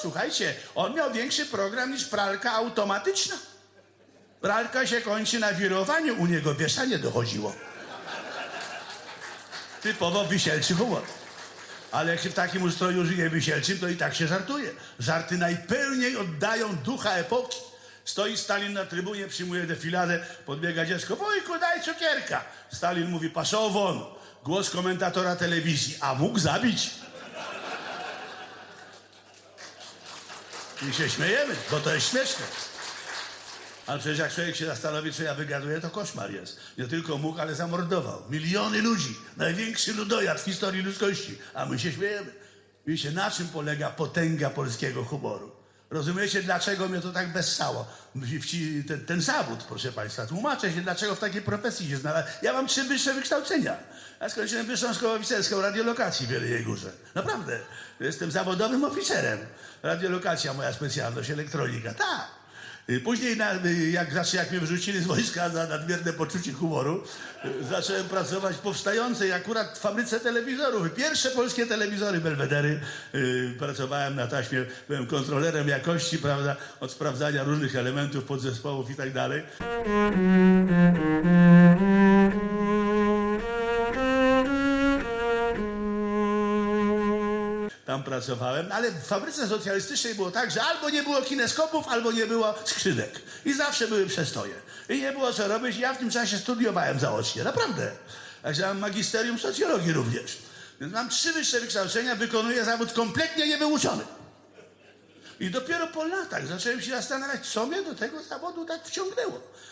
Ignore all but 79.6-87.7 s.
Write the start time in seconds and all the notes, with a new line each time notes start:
79.60 A#3
79.85 G#3
80.14 F#3
80.68 F3
80.96 D#3
81.23 F3
81.76 G3
82.31 G#3
83.39 A#3
83.94 C4
84.46 C#4
85.01 A#3
85.57 G#3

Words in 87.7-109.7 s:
Tam pracowałem. Ale w fabryce socjalistycznej było tak, że albo nie było kineskopów, albo nie było skrzynek. I zawsze były przestoje. I nie było co robić. Ja w tym czasie studiowałem zaocznie. Naprawdę. Także mam magisterium socjologii również. Więc mam trzy wyższe wykształcenia, wykonuję zawód kompletnie niewyuczony. I dopiero po latach zacząłem się zastanawiać, co mnie do tego zawodu tak wciągnęło.